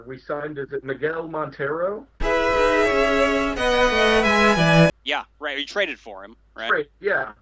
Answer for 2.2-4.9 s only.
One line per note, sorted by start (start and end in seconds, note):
2.20 2.52 E4
2.20 3.57 G#4
2.20 2.84 B4
2.20 3.56 E5
2.56 2.90 D#4
2.84 3.52 C#5
2.90 3.56 C#4
3.56 3.90 B3
3.56 4.90 B4
3.56 4.21 D#5
3.56 4.24 F#5
3.90 4.24 A3
4.21 4.57 G#3
4.21 4.56 E5
4.21 4.90 G#5
4.56 4.90 E3
4.56 4.90 D5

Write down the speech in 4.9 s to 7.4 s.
yeah, right. We traded for him, right? Yeah.